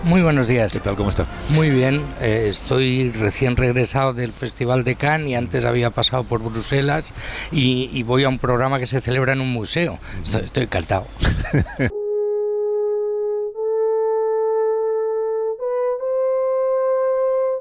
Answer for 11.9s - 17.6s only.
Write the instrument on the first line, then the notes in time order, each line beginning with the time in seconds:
horn
11.90 G#4
13.54 A4
15.58 B4
15.99 C5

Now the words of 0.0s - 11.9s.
Muy buenos días. ¿Qué tal? ¿Cómo está? Muy bien, eh, estoy recién regresado del Festival de Cannes y antes había pasado por Bruselas y, y voy a un programa que se celebra en un museo. Estoy, estoy encantado.